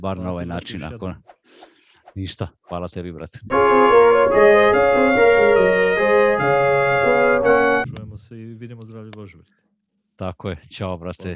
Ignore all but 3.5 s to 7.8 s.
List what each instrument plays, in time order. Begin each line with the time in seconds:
3.50 tuba C#4, trombone F4, horn G#4, trumpet C#5
3.70 tuba C4
3.89 tuba A#3, horn A#4
4.12 horn C#5
4.30 tuba G#3, trombone G#4, trumpet D#5
4.52 horn C5
4.72 tuba C#4, horn C#5, trumpet F5
4.94 tuba C4
5.16 tuba A#3, trombone A#4
5.36 tuba G#3
5.55 tuba F#3, trumpet D#5
5.96 tuba G#3, trombone G#4, horn C5
6.38 tuba C#3, horn C#5, trumpet F5
7.04 tuba B3
7.42 tuba A#3, trombone C#4, trumpet F#5